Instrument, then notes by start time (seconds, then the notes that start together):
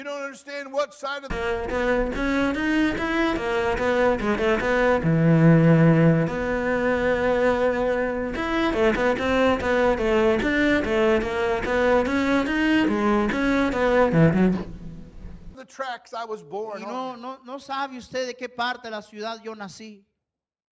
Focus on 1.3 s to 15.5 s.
cello
1.30 A#3
1.69 B3
2.15 C#4
2.54 D#4
2.98 E4
3.36 A#3
3.77 B3
4.20 G#3
4.38 A3
4.60 B3
5.03 E3
6.27 B3
8.35 E4
8.73 A3
8.95 B3
9.18 C4
9.60 B3
9.98 A3
10.42 D4
10.84 A3
11.21 A#3
11.65 B3
12.06 C#4
12.46 D#4
12.88 G#3
13.32 C#4
13.72 B3
14.12 E3
14.33 F#3